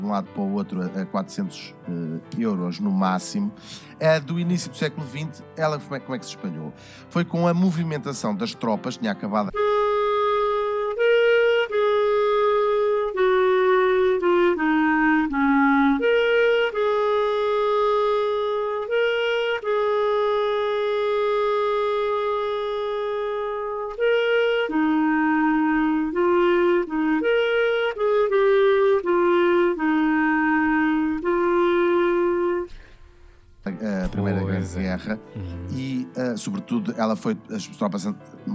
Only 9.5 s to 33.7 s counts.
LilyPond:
\new Staff \with { instrumentName = "clarinet" } { \time 4/4 \tempo 4 = 83 gis'2 ais'4 gis'4~ | gis'4 fis'4. f'8 dis'4 | cis'4 ais'4 gis'2~ | gis'4 ais'4 gis'2~ |
gis'1 | ais'4 dis'2 f'4 | dis'8 ais'4 gis'8 g'4 f'4 | dis'2 f'2 | }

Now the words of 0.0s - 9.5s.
um lado para o outro a a 400 eh, euros no máximo, é do início do século XX, ela como é, como é que se espalhou? Foi com a movimentação das tropas, tinha acabado